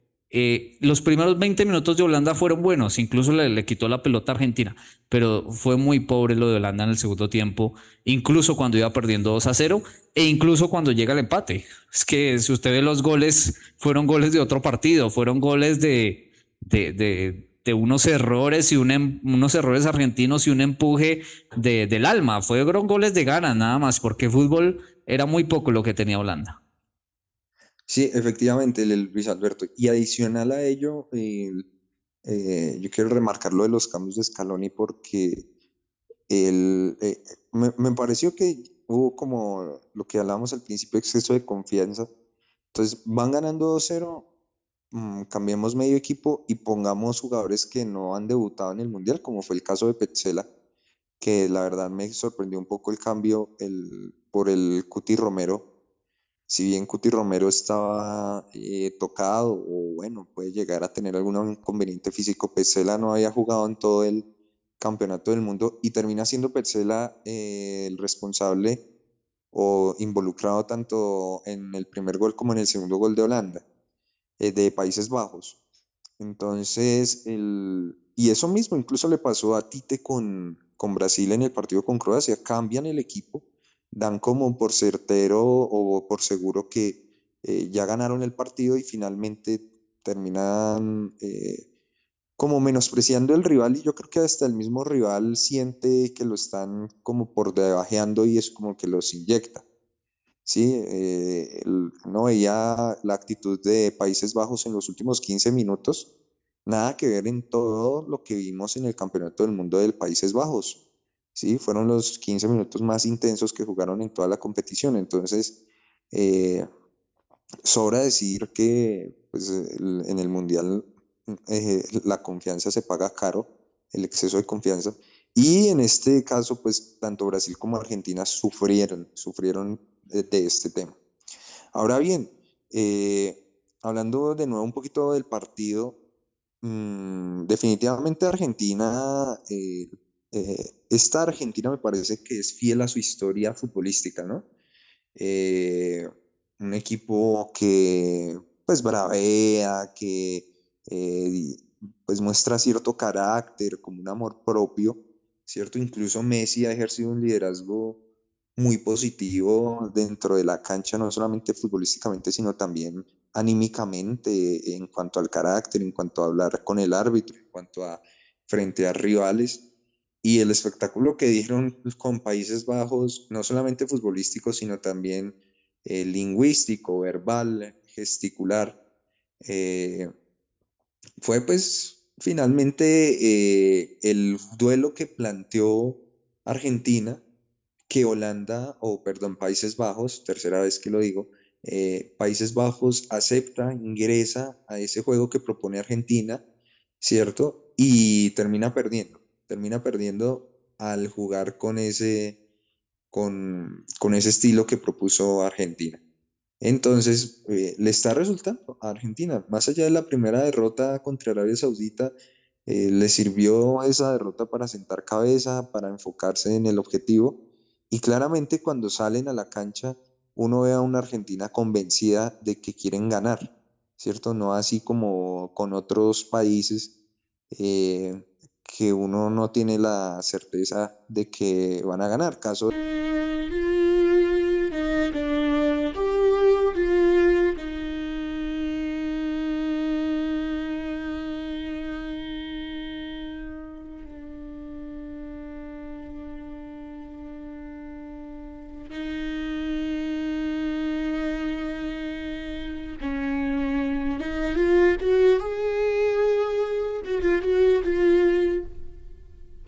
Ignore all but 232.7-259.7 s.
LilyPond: \new Staff \with { instrumentName = "viola" } { \time 4/4 \tempo 4 = 74 dis'4 f'4. dis'8 d'4 | g'4 f'4 dis'2~ | dis'1~ | dis'2 d'2~ |
d'1 | dis'1~ | dis'4 cis'4. dis'8 f'8 fis'8 | gis'2 fis'16 f'16 fis'8 f'4 | }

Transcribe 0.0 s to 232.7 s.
eh, los primeros 20 minutos de Holanda fueron buenos, incluso le, quitó la pelota a Argentina, pero fue muy pobre lo de Holanda en el segundo tiempo, incluso cuando iba perdiendo 2 a 0 e incluso cuando llega el empate. Es que si usted ve los goles, fueron goles de otro partido, fueron goles de, de, unos errores y em, unos errores argentinos y un empuje del alma. Fueron goles de ganas nada más, porque fútbol era muy poco lo que tenía Holanda. Sí, efectivamente, Luis Alberto. Y adicional a ello, eh, yo quiero remarcar lo de los cambios de Scaloni porque el, eh, me, pareció que hubo como lo que hablábamos al principio, exceso de confianza. Entonces van ganando 2-0, mm, cambiemos medio equipo y pongamos jugadores que no han debutado en el Mundial, como fue el caso de Petzela, que la verdad me sorprendió un poco el cambio el, por el Cuti Romero. Si bien Cuti Romero estaba eh, tocado o bueno, puede llegar a tener algún inconveniente físico, Petzela no había jugado en todo el campeonato del mundo y termina siendo Petzela eh, el responsable o involucrado tanto en el primer gol como en el segundo gol de Holanda, eh, de Países Bajos. Entonces, el, y eso mismo incluso le pasó a Tite con, con Brasil en el partido con Croacia, cambian el equipo dan como por certero o por seguro que eh, ya ganaron el partido y finalmente terminan eh, como menospreciando el rival y yo creo que hasta el mismo rival siente que lo están como por debajeando y es como que los inyecta. Sí, eh, no veía la actitud de Países Bajos en los últimos 15 minutos, nada que ver en todo lo que vimos en el Campeonato del Mundo del Países Bajos. ¿sí? Fueron los 15 minutos más intensos que jugaron en toda la competición. Entonces, eh, sobra decir que pues, en el Mundial eh, la confianza se paga caro, el exceso de confianza. Y en este caso, pues tanto Brasil como Argentina sufrieron, sufrieron de, este tema. Ahora bien, eh, hablando de nuevo un poquito del partido, mm, definitivamente Argentina eh, esta Argentina me parece que es fiel a su historia futbolística, ¿no? Eh, un equipo que pues bravea, que eh, pues muestra cierto carácter, como un amor propio, ¿cierto? Incluso Messi ha ejercido un liderazgo muy positivo dentro de la cancha, no solamente futbolísticamente, sino también anímicamente, en cuanto al carácter, en cuanto a hablar con el árbitro, en cuanto a frente a rivales. Y el espectáculo que dieron con Países Bajos, no solamente futbolístico, sino también eh, lingüístico, verbal, gesticular, eh, fue pues finalmente eh, el duelo que planteó Argentina, que Holanda, o perdón, Países Bajos, tercera vez que lo digo, eh, Países Bajos acepta, ingresa a ese juego que propone Argentina, ¿cierto? Y termina perdiendo, termina perdiendo al jugar con ese, con, con ese estilo que propuso Argentina. Entonces, eh, le está resultando a Argentina, más allá de la primera derrota contra Arabia Saudita, eh, le sirvió esa derrota para sentar cabeza, para enfocarse en el objetivo. Y claramente cuando salen a la cancha, uno ve a una Argentina convencida de que quieren ganar, ¿cierto? No así como con otros países eh, que uno no tiene la certeza de que van a ganar. Caso